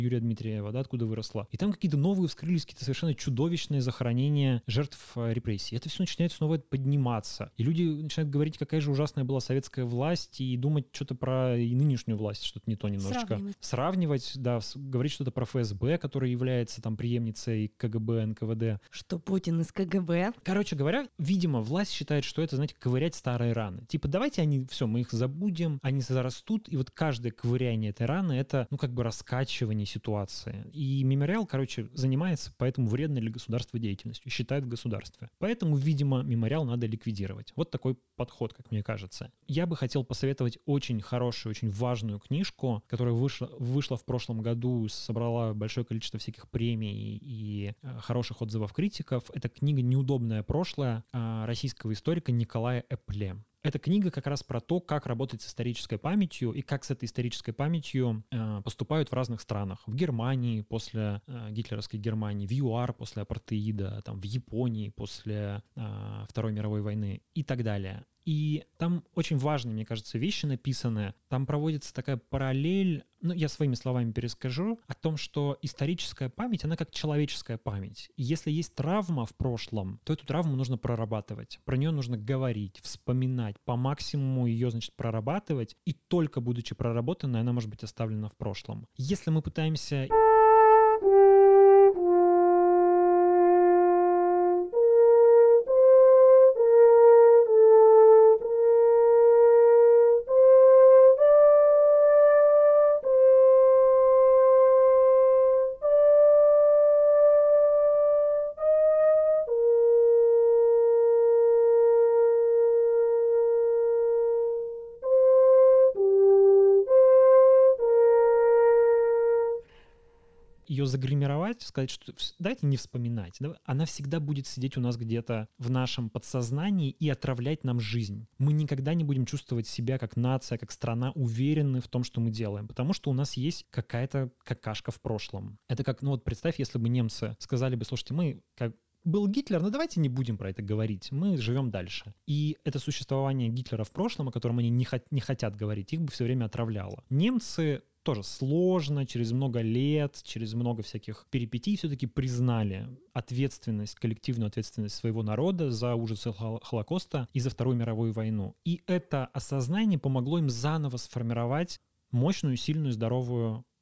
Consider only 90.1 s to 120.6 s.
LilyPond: \new Staff \with { instrumentName = "horn" } { \time 4/4 \tempo 4 = 65 a'4 g'4 f'2~ | f'4 ais'4 c''4 ais'4 | a'4 ais'2 c''4 | d''2 c''2~ |
c''4 d''2. | dis''4 ais'2.~ | ais'2. c''4 | g'4 c''4 ais'2 | }